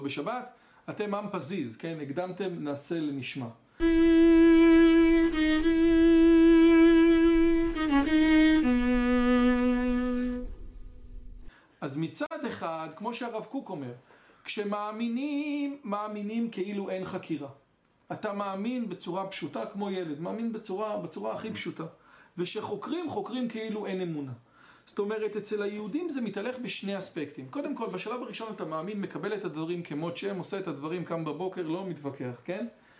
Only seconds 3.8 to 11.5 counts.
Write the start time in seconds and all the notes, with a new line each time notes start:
3.80 E4
5.32 D#4
5.62 E4
7.74 D#4
7.89 C#4
8.06 D#4
8.62 B3